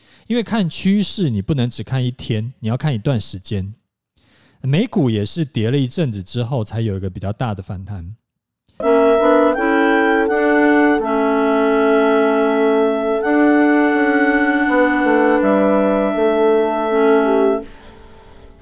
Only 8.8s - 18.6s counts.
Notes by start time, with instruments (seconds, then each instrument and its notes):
8.80 bassoon A#3, clarinet C#4 E5, horn A#4
9.19 bassoon B3, clarinet D4
9.53 bassoon C#4, clarinet E4 G5, horn A4
10.27 bassoon D4, clarinet D4 F#5
10.98 bassoon A3, clarinet C#4 E5
13.21 clarinet D4 F#5, bassoon D4
13.93 bassoon C#4
14.67 bassoon B3, horn B4
15.03 bassoon A3
15.41 bassoon G3, clarinet E5
16.14 bassoon A3, horn A4
16.88 clarinet C#4
17.24 horn G4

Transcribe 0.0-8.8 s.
因为看趋势你不能只看一天，你要看一段时间。美股也是跌了一阵子之后才有一个比较大的反弹。